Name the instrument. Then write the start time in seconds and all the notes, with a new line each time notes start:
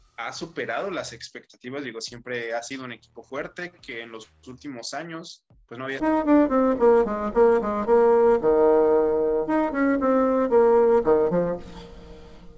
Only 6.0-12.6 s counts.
bassoon
6.00 D#4
6.25 D4
6.48 C4
6.79 A#3
7.04 G#3
7.34 A#3
7.61 G#3
7.86 A#3
8.41 D#3
9.46 D#4
9.72 C#4
10.00 C4
10.49 A#3
11.04 D#3
11.29 F3